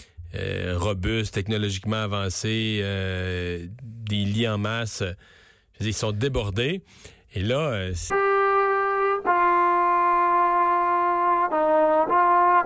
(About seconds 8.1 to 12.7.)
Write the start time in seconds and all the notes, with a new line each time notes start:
8.10 G4
9.26 F4
11.51 D#4
12.08 F4